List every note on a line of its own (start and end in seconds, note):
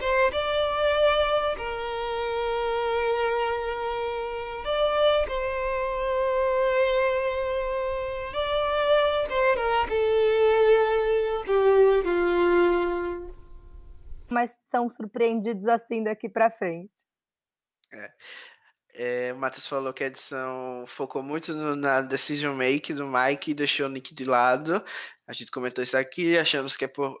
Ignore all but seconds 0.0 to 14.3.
0.00 0.31 C5
0.32 1.55 D5
1.57 4.64 A#4
4.64 5.26 D5
5.28 8.33 C5
8.33 9.26 D5
9.30 9.56 C5
9.56 9.87 A#4
9.89 11.43 A4
11.47 12.04 G4
12.04 13.28 F4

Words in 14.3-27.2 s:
mais tão surpreendidos assim daqui para frente. É. É, o Matheus falou que a edição focou muito no, na decision make do Mike e deixou o Nick de lado. A gente comentou isso aqui, achamos que é por.